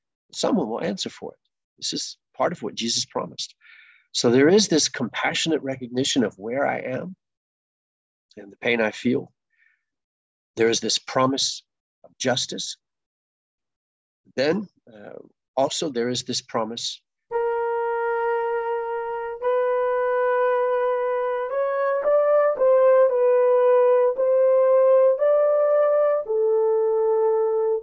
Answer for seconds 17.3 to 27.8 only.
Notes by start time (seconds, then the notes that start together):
17.31 A#4
19.41 B4
21.50 C#5
22.03 D5
22.57 C5
23.09 B4
24.16 C5
25.18 D5
26.26 A4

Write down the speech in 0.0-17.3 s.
someone will answer for it. This is part of what Jesus promised. So there is this compassionate recognition of where I am and the pain I feel. There is this promise of justice. Then uh, also there is this promise